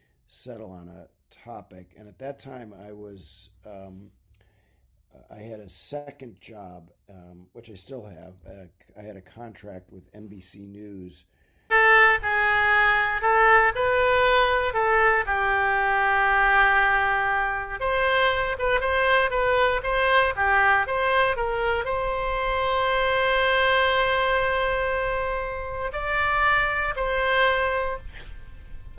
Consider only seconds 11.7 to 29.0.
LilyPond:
\new Staff \with { instrumentName = "oboe" } { \time 4/4 \tempo 4 = 118 a'4 gis'2 a'4 | b'2 a'4 g'4~ | g'1 | c''4. b'8 c''4 b'4 |
c''4 g'4 c''4 ais'4 | c''1~ | c''1 | d''2 c''2 | }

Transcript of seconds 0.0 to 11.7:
settle on a topic. And at that time, I was um, I had a second job, um, which I still have. Uh, I had a contract with NBC News.